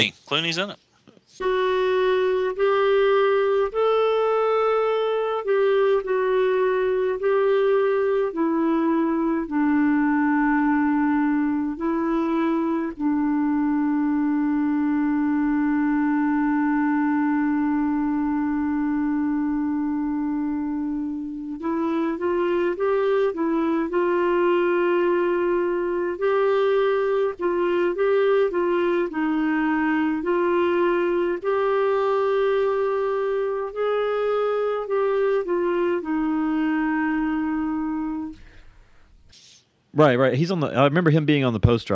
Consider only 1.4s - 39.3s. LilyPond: \new Staff \with { instrumentName = "clarinet" } { \time 4/4 \tempo 4 = 52 fis'4 g'4 a'4. g'8 | fis'4 g'4 e'4 d'4~ | d'4 e'4 d'2~ | d'1~ |
d'4. e'8 f'8 g'8 e'8 f'8~ | f'4. g'4 f'8 g'8 f'8 | dis'4 f'4 g'2 | gis'4 g'8 f'8 dis'2 | }